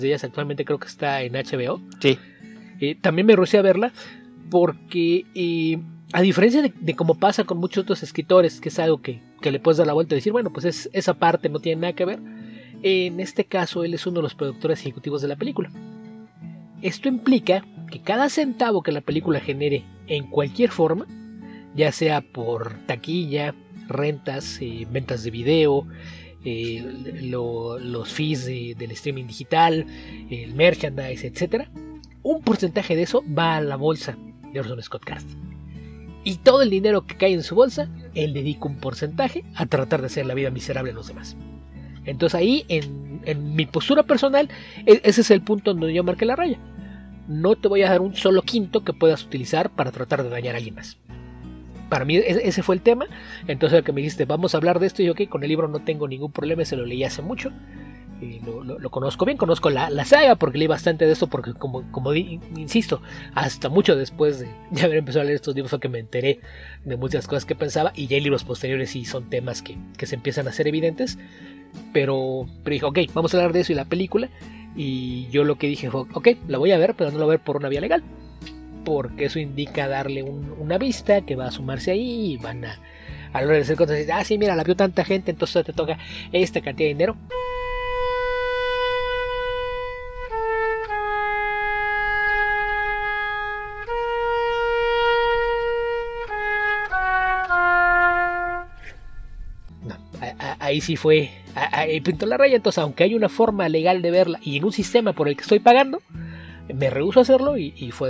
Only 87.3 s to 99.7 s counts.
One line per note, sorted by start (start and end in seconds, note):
87.30 90.29 B4
90.29 90.88 A4
90.88 93.87 G#4
93.87 96.27 A#4
96.28 96.88 G#4
96.90 97.47 F#4
97.47 98.67 F4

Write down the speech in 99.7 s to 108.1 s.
No, a- a- ahí sí fue, a- ahí pintó la raya. Entonces, aunque hay una forma legal de verla y en un sistema por el que estoy pagando, me rehuso a hacerlo y, y fue